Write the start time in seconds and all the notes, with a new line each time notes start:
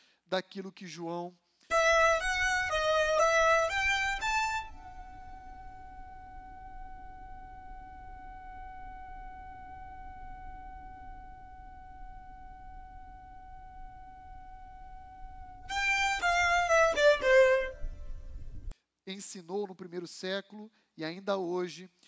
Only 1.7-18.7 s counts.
1.70 E5
2.20 F#5
2.69 D#5
3.19 E5
3.69 G5
4.21 A5
4.70 F#5
15.70 G5
16.21 F5
16.68 E5
16.95 D5
17.22 C5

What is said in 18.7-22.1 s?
ensinou no primeiro século e ainda hoje